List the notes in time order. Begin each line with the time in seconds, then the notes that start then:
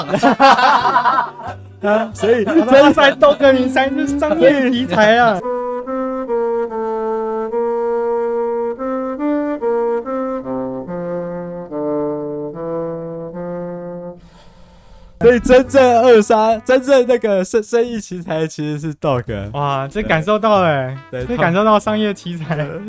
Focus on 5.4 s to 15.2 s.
5.40 B3
5.85 C4
6.26 A#3
6.68 A3
7.50 A#3
8.77 C4
9.17 D4
9.60 A#3
10.04 C4
10.42 C3
10.86 F3
11.68 D3
12.52 E3
13.32 F3